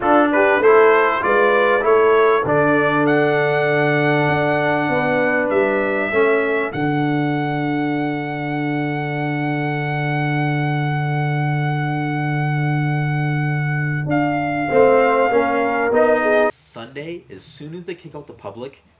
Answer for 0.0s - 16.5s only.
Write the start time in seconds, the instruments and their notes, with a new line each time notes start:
0.00 tuba D4, trombone D4, horn F4, trumpet A4
0.32 horn G4, trumpet B4
0.59 tuba A3, trombone E4, horn A4, trumpet C5
1.21 tuba G#3, trombone F4, horn B4, trumpet D5
1.80 tuba A3, trombone E4, trumpet C#5
1.87 horn A4
2.44 tuba D3, trombone D4, trumpet D5
3.06 trumpet F#5
4.28 tuba D4
4.88 tuba B3, horn B4
5.49 tuba G3, trumpet E5
6.11 tuba A3, trombone C#4, horn A4
6.72 tuba D3, trombone D4, trumpet F#5
14.06 tuba D4, trumpet F5
14.68 tuba A3, trombone C4, horn C5
15.29 tuba A#3, trombone C#4, horn A#4
15.90 tuba B3, trombone D#4, trumpet D#5
16.22 horn G#4